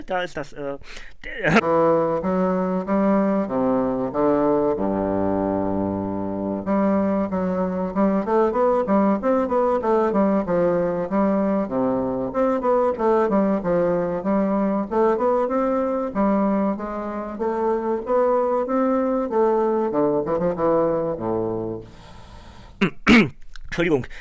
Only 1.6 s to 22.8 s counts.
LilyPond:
\new Staff \with { instrumentName = "bassoon" } { \time 4/4 \tempo 4 = 95 e4 fis4 g4 c4 | d4 g,2. | g4 fis4 g8 a8 b8 g8 | c'8 b8 a8 g8 f4 g4 |
c4 c'8 b8 a8 g8 f4 | g4 a8 b8 c'4 g4 | gis4 a4 b4 c'4 | a4 d8 e16 f16 e4 a,4 | }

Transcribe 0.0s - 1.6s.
Da ist das. Äh,